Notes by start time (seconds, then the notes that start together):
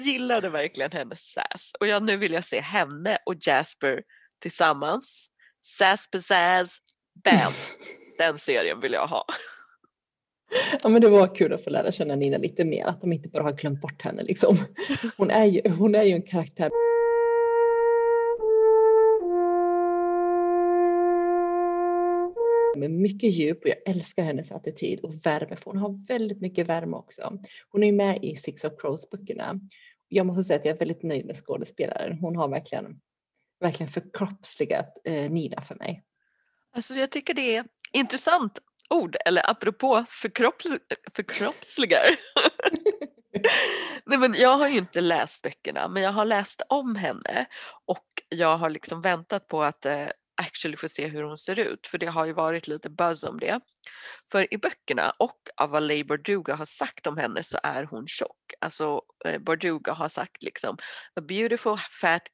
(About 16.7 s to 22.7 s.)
16.70 A#4
18.39 A4
19.20 F4
22.36 A#4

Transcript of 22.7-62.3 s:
med mycket djup och jag älskar hennes attityd och värme, för hon har väldigt mycket värme också. Hon är ju med i Six of Crows böckerna. Jag måste säga att jag är väldigt nöjd med skådespelaren. Hon har verkligen, verkligen förkroppsligat eh, Nina för mig. Alltså jag tycker det är intressant ord, eller apropå förkropps, förkroppsligar. Nej, men jag har ju inte läst böckerna men jag har läst om henne och jag har liksom väntat på att eh, actually få se hur hon ser ut för det har ju varit lite buzz om det. För i böckerna och av vad Leigh Barduga har sagt om henne så är hon tjock. Alltså eh, Barduga har sagt liksom a beautiful fat